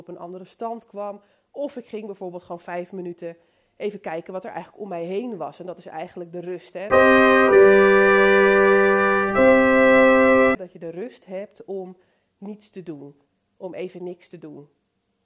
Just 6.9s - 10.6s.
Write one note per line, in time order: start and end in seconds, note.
6.90 7.50 C4
6.90 10.55 G4
6.90 7.47 C5
6.90 7.51 D#5
7.47 9.34 G3
7.47 9.31 B4
7.47 9.34 D5
9.34 10.55 C4
9.34 10.55 C5
9.34 10.55 E5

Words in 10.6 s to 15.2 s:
dat je de rust hebt om niets te doen. Om even niks te doen.